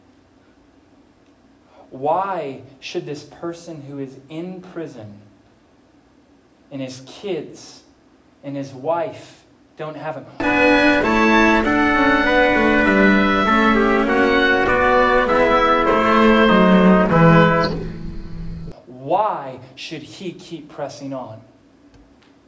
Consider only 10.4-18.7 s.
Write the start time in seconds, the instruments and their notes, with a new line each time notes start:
10.40 double bass B3, cello D4, trumpet B4, oboe G#5
11.02 double bass A3, cello E4, trumpet C#5, oboe A5
11.63 double bass D4, cello D4, trumpet A4, oboe F#5
11.94 double bass C#4
12.23 double bass B3, trumpet B4
12.55 double bass A3
12.84 double bass G3, oboe E5
13.45 double bass A3, cello C#4, trumpet A4
13.75 trumpet G4
14.04 double bass A#3, trumpet F#4, oboe F#5
14.66 cello B3, double bass B3, oboe D5
15.26 double bass G#3, trumpet E4, oboe E5
15.85 cello A3, double bass A3, oboe C5
16.49 cello F#3, trumpet D#4
17.09 double bass E3, cello G#3, trumpet E4, oboe B4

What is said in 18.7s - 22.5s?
why should he keep pressing on?